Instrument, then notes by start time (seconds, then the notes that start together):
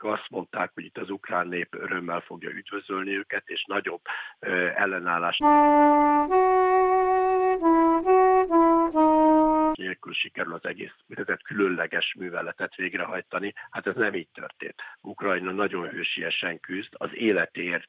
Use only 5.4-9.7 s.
saxophone
5.40 D4
6.27 F#4
7.58 E4
8.02 F#4
8.46 E4
8.91 D#4